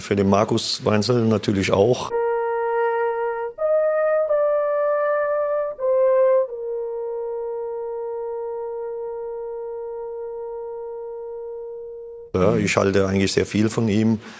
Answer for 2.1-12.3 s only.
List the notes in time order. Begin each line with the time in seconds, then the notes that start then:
2.10 A#4
3.57 D#5
4.29 D5
5.78 C5
6.48 A#4